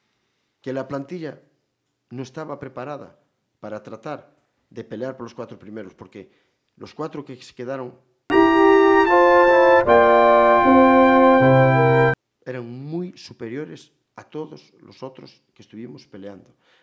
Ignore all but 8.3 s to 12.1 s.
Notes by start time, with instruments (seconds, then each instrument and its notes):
8.30 tuba E4, trombone G4, horn G4, trumpet A#5
9.05 tuba F4, trombone F4, horn C5, trumpet A5
9.48 trombone E4
9.85 tuba A#3, trombone F4, horn D5, trumpet G5
10.64 tuba C4, horn C5
11.40 tuba C3, trombone E4
11.75 horn A#4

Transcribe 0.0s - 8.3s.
que la plantilla no estaba preparada para tratar de pelear por los cuatro primeros, porque los cuatro que se quedaron